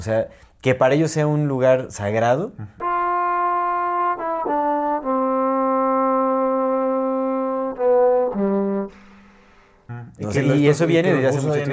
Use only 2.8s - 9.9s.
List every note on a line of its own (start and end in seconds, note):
2.80 4.18 F4
4.18 4.45 E4
4.47 5.02 D4
5.02 7.76 C4
7.76 8.31 B3
8.34 8.89 G3